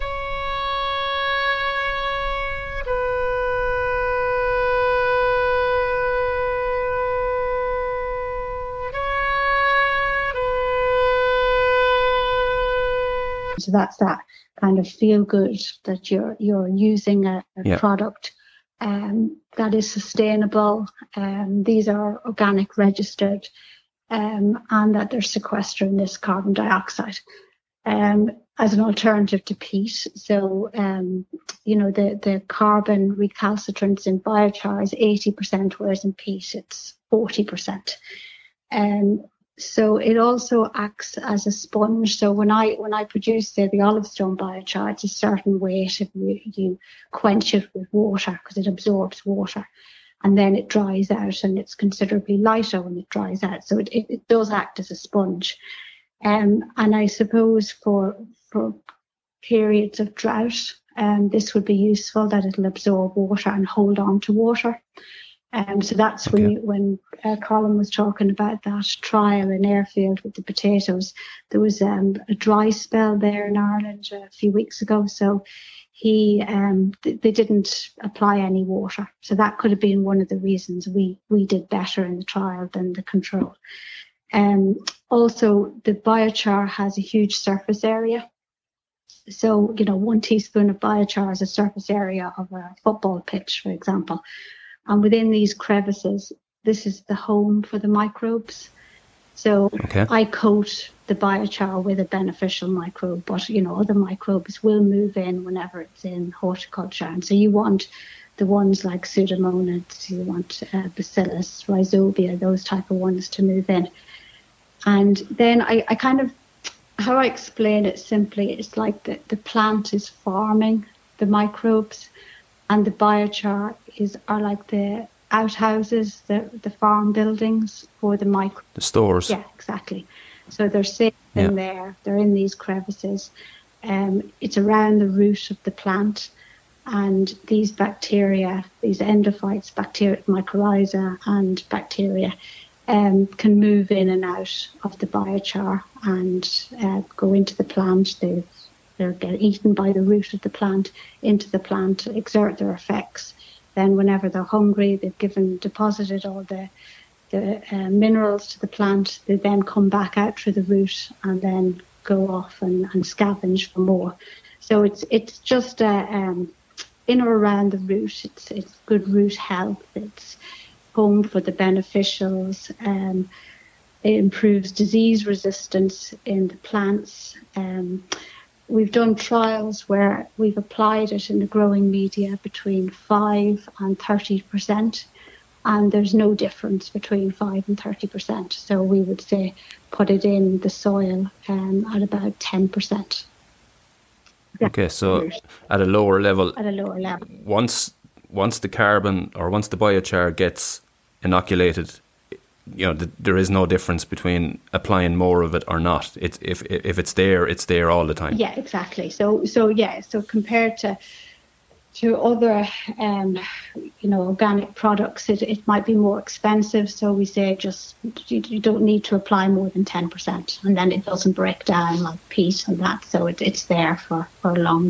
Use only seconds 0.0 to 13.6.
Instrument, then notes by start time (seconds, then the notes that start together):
oboe
0.00 C#5
2.86 B4
8.93 C#5
10.34 B4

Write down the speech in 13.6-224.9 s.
So that's that kind of feel good that you're you're using a, a yeah. product um, that is sustainable. Um, these are organic registered um, and that they're sequestering this carbon dioxide. Um, as an alternative to peat. So, um, you know, the, the carbon recalcitrance in biochar is 80%, whereas in peat it's 40%. Um, so it also acts as a sponge. So when I when I produce say, the olive stone biochar, it's a certain weight if you, you quench it with water because it absorbs water. And then it dries out and it's considerably lighter when it dries out. So it, it, it does act as a sponge. Um, and I suppose for for periods of drought, um, this would be useful that it'll absorb water and hold on to water. Um, so that's when you, when uh, Colin was talking about that trial in Airfield with the potatoes. There was um, a dry spell there in Ireland a few weeks ago, so he um, th- they didn't apply any water. So that could have been one of the reasons we we did better in the trial than the control. Um, also, the biochar has a huge surface area. So, you know, one teaspoon of biochar is a surface area of a football pitch, for example. And within these crevices, this is the home for the microbes. So okay. I coat the biochar with a beneficial microbe, but you know, other microbes will move in whenever it's in horticulture. And so you want the ones like Pseudomonas, you want uh, Bacillus, Rhizobia, those type of ones to move in. And then I, I kind of, how I explain it simply, it's like the, the plant is farming the microbes and the biochar is are like the outhouses, the, the farm buildings for the micro. The stores. Yeah, exactly. So they're safe yeah. in there, they're in these crevices. Um, it's around the root of the plant and these bacteria, these endophytes, bacteria, mycorrhiza, and bacteria, um, can move in and out of the biochar and uh, go into the plant. They they get eaten by the root of the plant into the plant, exert their effects. Then, whenever they're hungry, they've given deposited all the the uh, minerals to the plant. They then come back out through the root and then go off and, and scavenge for more. So it's it's just a um, in or around the root. It's it's good root health. It's home for the beneficials. Um, it improves disease resistance in the plants. Um, we've done trials where we've applied it in the growing media between five and thirty percent, and there's no difference between five and thirty percent. So we would say put it in the soil um, at about ten percent. Okay, so at a lower level. At a lower level. Once once the carbon or once the biochar gets inoculated, you know, the, there is no difference between applying more of it or not. It's if if it's there, it's there all the time. Yeah, exactly. So so yeah, so compared to to other um, you know organic products, it, it might be more expensive. So we say just you, you don't need to apply more than ten percent, and then it doesn't break down like peat and that. So it, it's there for for a long